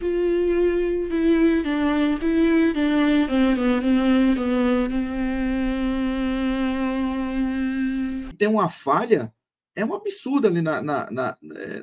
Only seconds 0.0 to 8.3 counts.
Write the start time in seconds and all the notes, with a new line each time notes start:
0.01 F4
1.10 E4
1.64 D4
2.21 E4
2.74 D4
3.28 C4
3.56 B3
3.81 C4
4.36 B3
4.90 C4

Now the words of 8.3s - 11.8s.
tem uma falha, é um absurdo ali na, na, na, eh,